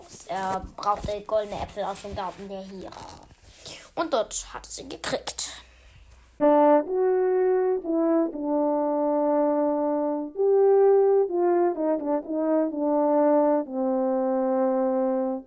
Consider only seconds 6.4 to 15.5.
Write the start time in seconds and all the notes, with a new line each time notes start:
6.40 D4
6.86 F#4
7.84 E4
8.33 D4
10.35 G4
11.28 F4
11.75 D#4
11.99 D4
12.24 D#4
12.71 D4
13.65 C4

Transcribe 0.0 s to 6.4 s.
aus. Er brauchte goldene Äpfel aus dem Garten der Hera. Und dort hat sie gekriegt.